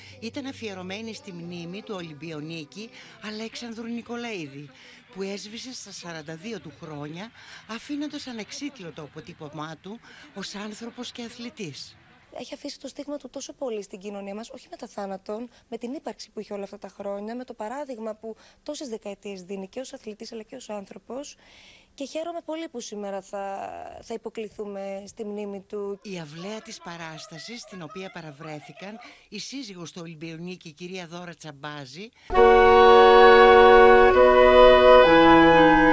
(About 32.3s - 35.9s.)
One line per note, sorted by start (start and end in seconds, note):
32.30 34.12 A#3
32.30 35.04 F#4
32.30 34.14 C#5
32.30 34.12 F#5
34.12 35.03 B3
34.12 35.92 B4
34.12 35.03 D#5
35.03 35.92 E3
35.03 35.50 E4
35.03 35.92 G#5
35.52 35.92 D#4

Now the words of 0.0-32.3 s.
ήταν αφιερωμένη στη μνήμη του Ολυμπιονίκη Αλέξανδρου Νικολαίδη που έσβησε στα 42 του χρόνια αφήνοντας ανεξίτηλο το αποτύπωμά του ως άνθρωπος και αθλητής έχει αφήσει το στίγμα του τόσο πολύ στην κοινωνία μας, όχι με τα θάνατον, με την ύπαρξη που είχε όλα αυτά τα χρόνια, με το παράδειγμα που τόσες δεκαετίες δίνει και ως αθλητής αλλά και ως άνθρωπος. Και χαίρομαι πολύ που σήμερα θα, θα υποκληθούμε στη μνήμη του. Η αυλαία της παράστασης, στην οποία παραβρέθηκαν η σύζυγος του Ολυμπιονίκη, η κυρία Δώρα Τσαμπάζη,